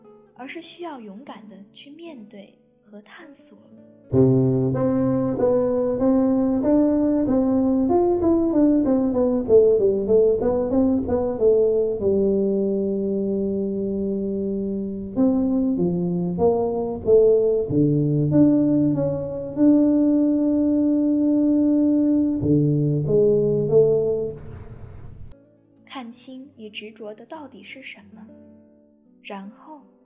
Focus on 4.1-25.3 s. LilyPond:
\new Staff \with { instrumentName = "tuba" } { \time 4/4 \tempo 4 = 95 c4 c'4 b4 c'4 | d'4 c'4 f'8 e'8 d'8 c'8 | b8 a8 g8 a8 b8 c'8 b8 a8~ | a8 g2.~ g8~ |
g4. c'4 f4 ais8~ | ais8 a4 d4 d'4 cis'8~ | cis'8 d'2.~ d'8~ | d'4 d4 gis4 a4 | }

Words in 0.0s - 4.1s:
而是需要勇敢的去面对和探索，